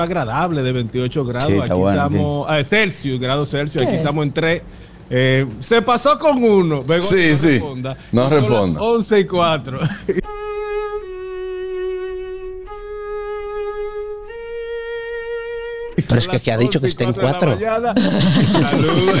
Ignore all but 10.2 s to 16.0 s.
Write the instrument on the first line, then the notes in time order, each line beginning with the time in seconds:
viola
10.23 G#4
11.01 F#4
12.66 G#4
14.28 A#4